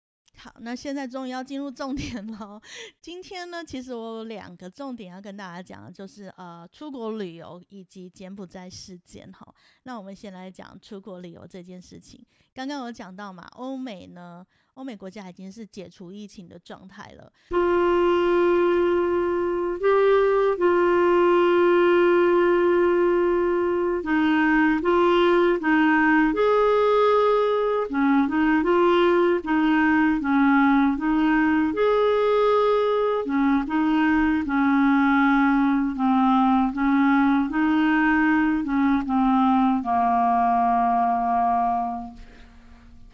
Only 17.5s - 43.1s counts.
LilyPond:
\new Staff \with { instrumentName = "clarinet" } { \time 4/4 \tempo 4 = 78 f'2. g'4 | f'1~ | f'8 dis'4 f'4 dis'4 gis'8~ | gis'4. cis'8 dis'8 f'4 dis'8~ |
dis'8 cis'4 dis'4 gis'4.~ | gis'8 cis'8 dis'4 cis'2 | c'4 cis'4 dis'4. cis'8 | c'4 ais2. | }